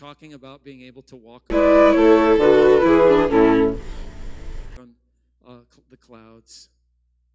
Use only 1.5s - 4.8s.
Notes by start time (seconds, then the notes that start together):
1.50 G#3 E4 B4 D5
1.91 A3 A4 C#5
2.37 D3 F#4 B4
2.81 E3 E4 G#4
3.09 D4
3.28 A2 C#4 E4 A4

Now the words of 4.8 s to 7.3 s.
on uh, the clouds